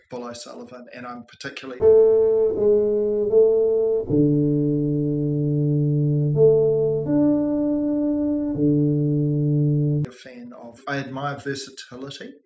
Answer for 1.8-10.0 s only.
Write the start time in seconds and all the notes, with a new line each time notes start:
1.80 A3
2.56 G#3
3.29 A3
4.09 D3
6.34 A3
7.05 D4
8.54 D3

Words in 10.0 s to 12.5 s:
a fan of. I admire versatility.